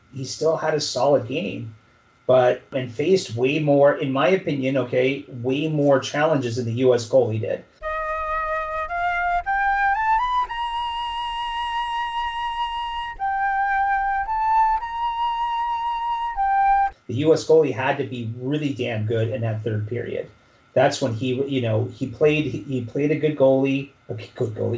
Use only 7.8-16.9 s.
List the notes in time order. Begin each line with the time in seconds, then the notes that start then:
7.81 D#5
8.88 F5
9.45 G5
9.94 A5
10.18 B5
10.48 A#5
13.18 G5
14.26 A5
14.80 A#5
16.35 G5